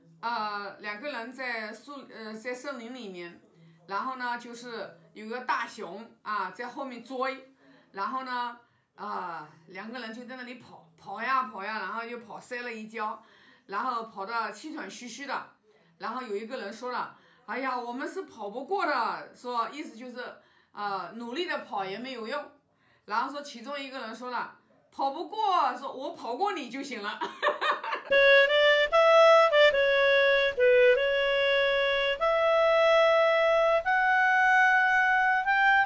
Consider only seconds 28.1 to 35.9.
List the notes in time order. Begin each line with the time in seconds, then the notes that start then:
28.10 C#5
28.47 D5
28.91 E5
29.51 D5
29.72 C#5
30.57 B4
30.96 C#5
32.19 E5
33.84 F#5
35.45 G5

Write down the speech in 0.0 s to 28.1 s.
呃，两个人在树呃在森林里面，然后呢就是有个大熊啊在后面追，然后呢啊两个人就在那里跑跑呀跑呀，然后又跑摔了一跤，然后跑的气喘吁吁的，然后有一个人说了。哎呀，我们是跑不过的，说意思就是，呃，努力的跑也没有用。然后说其中一个人说了，跑不过，说我跑过你就行了，